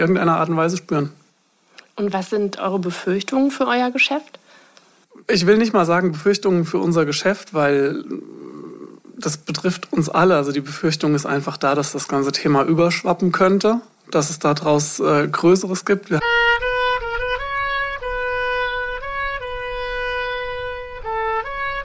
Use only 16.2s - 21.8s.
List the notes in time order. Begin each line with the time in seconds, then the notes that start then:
16.20 A#4
16.60 B4
17.01 A#4
17.19 B4
17.38 C#5
18.01 B4
19.01 C#5
19.40 B4
21.03 A4
21.43 C#5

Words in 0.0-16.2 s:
irgendeiner Art und Weise spüren. Und was sind eure Befürchtungen für euer Geschäft? Ich will nicht mal sagen Befürchtungen für unser Geschäft, weil das betrifft uns alle. Also die Befürchtung ist einfach da, dass das ganze Thema überschwappen könnte, dass es daraus äh, Größeres gibt. Wir